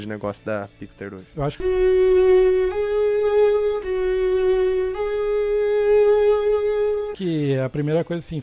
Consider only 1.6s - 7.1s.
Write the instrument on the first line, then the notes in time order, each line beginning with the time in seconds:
viola
1.60 F#4
2.71 G#4
3.83 F#4
4.94 G#4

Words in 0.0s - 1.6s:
de negócio da Pixter hoje? Eu acho